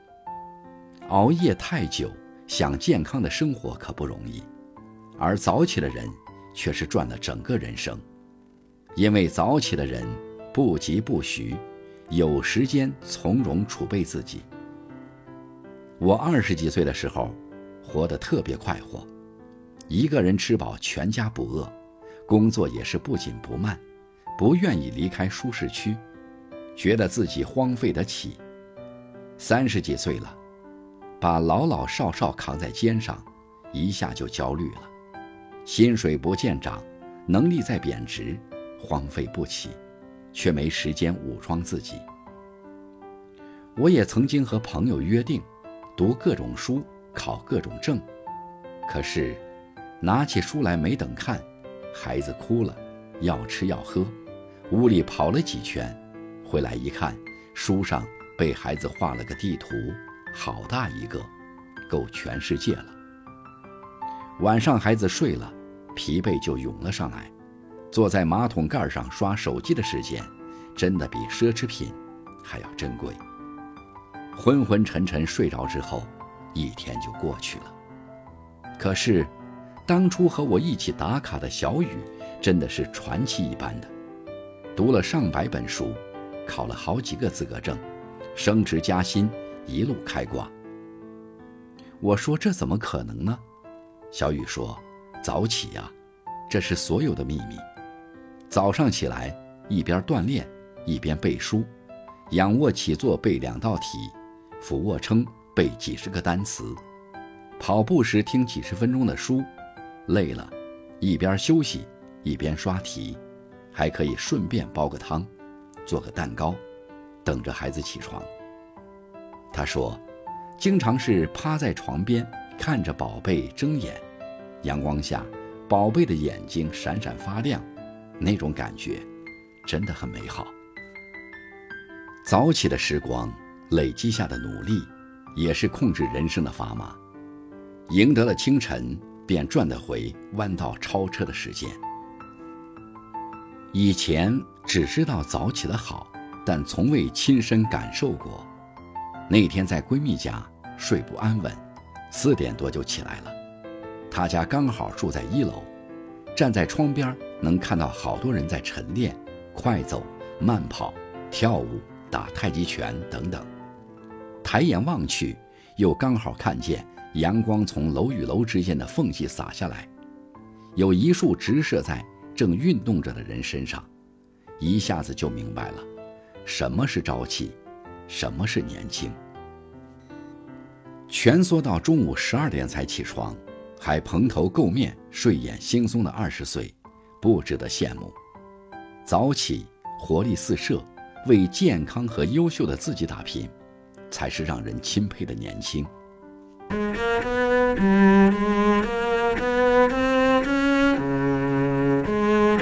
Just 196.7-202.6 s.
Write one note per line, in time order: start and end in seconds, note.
196.70 196.95 G#3
196.95 197.22 A#3
197.22 197.76 B3
197.79 198.32 G3
198.32 198.83 G#3
198.83 199.37 A#3
199.39 199.90 B3
199.90 200.44 C4
200.45 200.97 C#4
200.97 202.04 C#3
202.05 202.59 G#3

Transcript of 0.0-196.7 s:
熬夜太久，想健康的生活可不容易，而早起的人却是赚了整个人生，因为早起的人不急不徐，有时间从容储备自己。我二十几岁的时候，活得特别快活，一个人吃饱全家不饿，工作也是不紧不慢，不愿意离开舒适区，觉得自己荒废得起。三十几岁了。把老老少少扛在肩上，一下就焦虑了。薪水不见涨，能力在贬值，荒废不起，却没时间武装自己。我也曾经和朋友约定，读各种书，考各种证。可是，拿起书来没等看，孩子哭了，要吃要喝，屋里跑了几圈，回来一看，书上被孩子画了个地图。好大一个，够全世界了。晚上孩子睡了，疲惫就涌了上来，坐在马桶盖上刷手机的时间，真的比奢侈品还要珍贵。昏昏沉沉睡着之后，一天就过去了。可是，当初和我一起打卡的小雨，真的是传奇一般的，读了上百本书，考了好几个资格证，升职加薪。一路开挂。我说这怎么可能呢？小雨说：“早起呀，这是所有的秘密。早上起来一边锻炼一边背书，仰卧起坐背两道题，俯卧撑背几十个单词，跑步时听几十分钟的书，累了，一边休息一边刷题，还可以顺便煲个汤，做个蛋糕，等着孩子起床。他说，经常是趴在床边看着宝贝睁眼，阳光下，宝贝的眼睛闪闪发亮，那种感觉真的很美好。早起的时光累积下的努力，也是控制人生的砝码。赢得了清晨，便赚得回弯道超车的时间。以前只知道早起的好，但从未亲身感受过。那天在闺蜜家睡不安稳，四点多就起来了。她家刚好住在一楼，站在窗边能看到好多人在晨练、快走、慢跑、跳舞、打太极拳等等。抬眼望去，又刚好看见阳光从楼与楼之间的缝隙洒下来，有一束直射在。正运动着的人身上，一下子就明白了，什么是朝气，什么是年轻。蜷缩到中午十二点才起床，还蓬头垢面、睡眼惺忪的二十岁，不值得羡慕。早起，活力四射，为健康和优秀的自己打拼，才是让人钦佩的年轻。